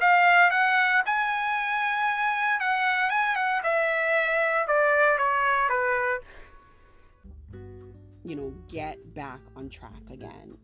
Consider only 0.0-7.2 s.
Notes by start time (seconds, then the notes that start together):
0.00 F5
0.50 F#5
1.05 G#5
2.60 F#5
3.09 G#5
3.35 F#5
3.63 E5
4.67 D5
5.17 C#5
5.69 B4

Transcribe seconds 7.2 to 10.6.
you know, get back on track again.